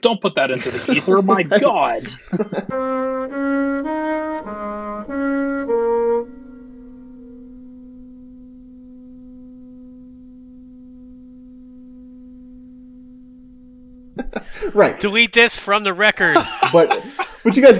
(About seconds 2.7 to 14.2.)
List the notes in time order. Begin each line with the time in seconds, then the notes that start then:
2.70 C4
3.29 C#4
3.83 D#4
4.45 G#3
5.08 C#4
5.66 A#3
6.23 B3